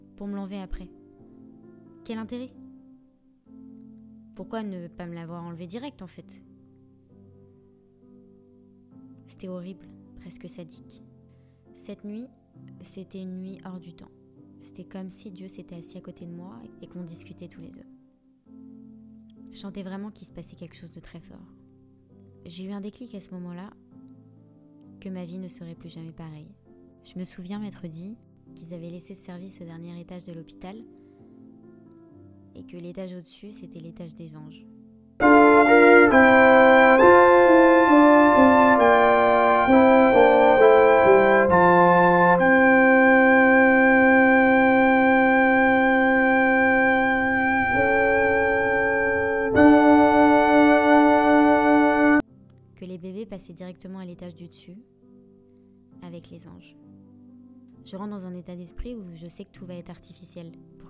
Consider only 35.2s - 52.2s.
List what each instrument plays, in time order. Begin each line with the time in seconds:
35.20 tuba D4, trombone F4, horn A4, trumpet F5
35.67 horn F4, trombone A#4
36.09 tuba C4, trombone E4, horn C5, trumpet G5
36.98 trombone F4, tuba F4, trumpet A5
37.46 tuba E4
37.87 tuba D4, horn D5
38.35 tuba C4
38.77 tuba A#3, trumpet G5
39.66 tuba C4, trombone E4, horn C5
40.13 tuba A#3, trombone D4
40.57 tuba A3, trombone E4
41.04 tuba G3
41.48 tuba F3, trombone F4, trumpet A5
42.38 tuba C4, trombone E4, trumpet G5
47.73 tuba C#4, horn A4
49.54 trombone D4, tuba D4, trumpet F#5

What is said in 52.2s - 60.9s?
Que les bébés passaient directement à l'étage du dessus avec les anges. Je rentre dans un état d'esprit où je sais que tout va être artificiel pour